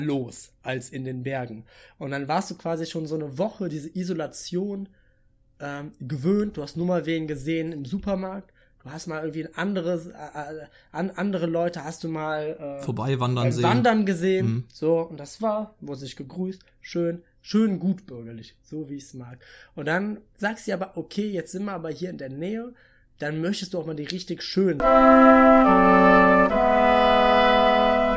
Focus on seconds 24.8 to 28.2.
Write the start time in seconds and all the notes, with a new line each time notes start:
24.80 C4 E4 E5
25.63 F#3 A4 D5
26.48 G#3 B3 B4 E5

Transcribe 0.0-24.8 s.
los als in den Bergen. Und dann warst du quasi schon so eine Woche diese Isolation ähm, gewöhnt. Du hast nur mal wen gesehen im Supermarkt. Du hast mal irgendwie ein anderes, äh, äh, an, andere Leute hast du mal äh, Vorbeiwandern beim sehen. Wandern gesehen. Mhm. So, und das war, wurde sich gegrüßt, schön, schön gutbürgerlich, so wie ich es mag. Und dann sagst du aber, okay, jetzt sind wir aber hier in der Nähe, dann möchtest du auch mal die richtig schönen